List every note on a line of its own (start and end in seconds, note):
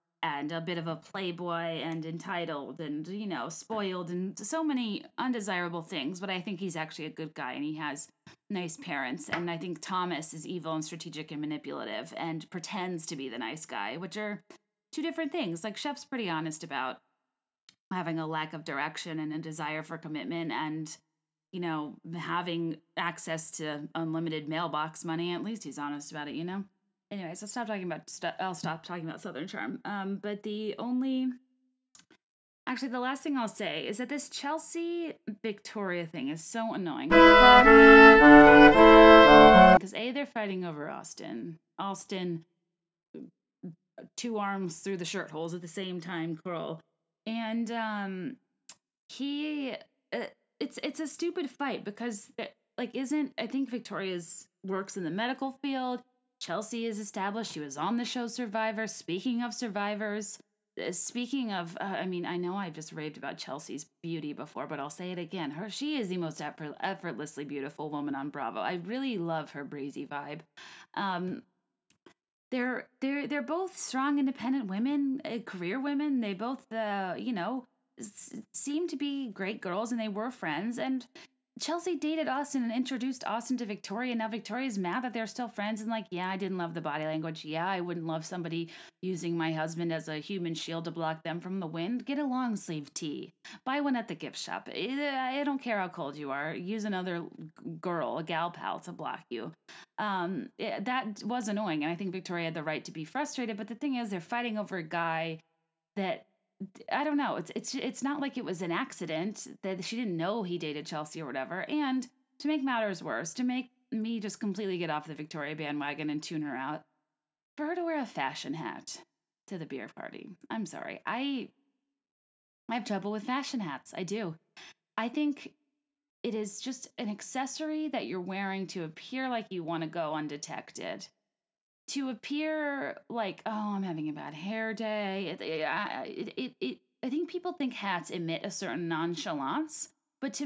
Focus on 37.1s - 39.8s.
37.10 37.62 G#3
37.10 37.34 E4
37.10 37.63 B4
37.10 38.18 E5
37.39 37.63 B3
37.63 38.18 A3
37.63 38.17 C#4
37.63 38.45 A4
38.18 38.73 D3
38.18 38.72 D4
38.18 38.72 F#5
38.46 38.70 B4
38.70 39.24 A3
38.70 39.27 E4
38.70 39.77 C5
38.70 39.27 E5
39.24 39.51 D3
39.24 39.77 A3
39.24 39.77 F#5
39.53 39.77 F#3